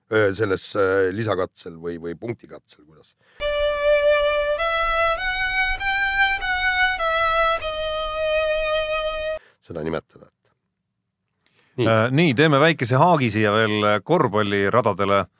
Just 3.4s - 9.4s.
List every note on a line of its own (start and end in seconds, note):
3.40 4.58 D5
4.58 5.17 E5
5.17 5.77 F#5
5.79 6.39 G5
6.41 6.98 F#5
6.98 7.58 E5
7.61 9.38 D#5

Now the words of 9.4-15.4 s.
seda nimetada. nii nii, teeme väikese haagi siia veel korvpalliradadele